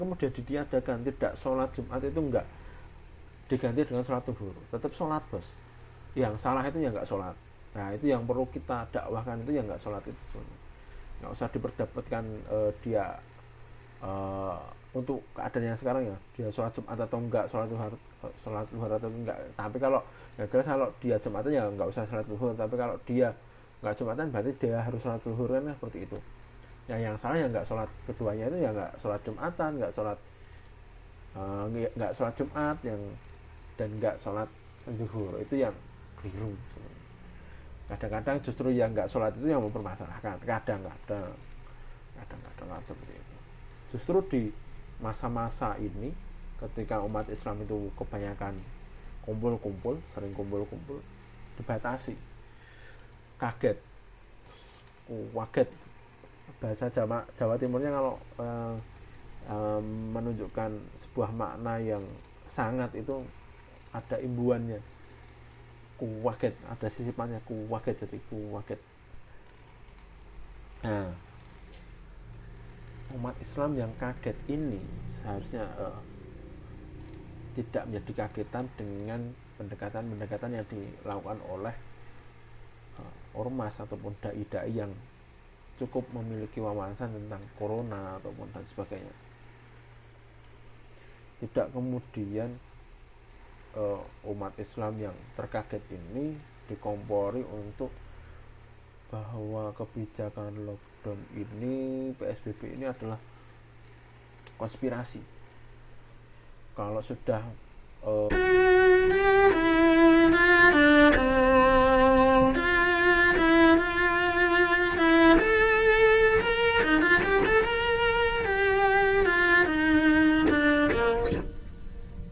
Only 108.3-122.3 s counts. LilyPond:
\new Staff \with { instrumentName = "cello" } { \time 4/4 \tempo 4 = 148 fis'2 g'4 e'4~ | e'4 f'4 d'4 c'4~ | c'2~ c'8 f'4.~ | f'8 e'4 f'2~ f'8~ |
f'8 e'4 a'2~ a'8 | ais'4 dis'8 f'8 g'8 a'8 ais'4~ | ais'4 g'2 f'4 | dis'2 d'4 ais4 | }